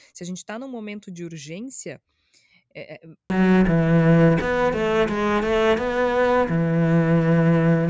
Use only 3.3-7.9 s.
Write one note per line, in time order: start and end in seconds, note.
3.30 3.65 F#3
3.67 4.37 E3
4.40 4.73 B3
4.73 5.08 A3
5.08 5.42 G#3
5.42 5.77 A3
5.77 6.48 B3
6.48 7.89 E3